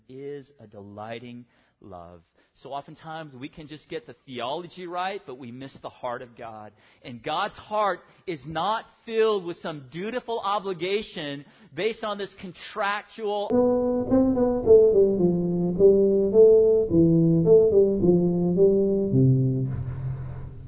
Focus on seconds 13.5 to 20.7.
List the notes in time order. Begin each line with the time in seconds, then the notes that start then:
13.50 B3
14.09 C4
14.34 B3
14.65 A3
14.92 G3
15.18 F3
15.78 G3
16.32 A3
16.90 E3
17.44 A3
17.71 G3
18.01 F3
18.56 G3
19.12 C3